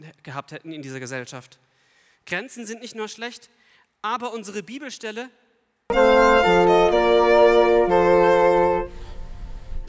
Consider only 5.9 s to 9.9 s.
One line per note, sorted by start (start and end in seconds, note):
5.90 6.43 A3
5.90 6.39 C4
5.90 6.42 C5
5.90 6.66 F5
6.42 6.89 F3
6.42 8.88 F4
6.42 6.91 A4
6.66 6.91 D#5
6.89 7.86 A#3
6.89 7.88 A#4
6.89 7.89 D5
7.86 8.84 F3
7.86 8.87 A4
7.86 8.88 C5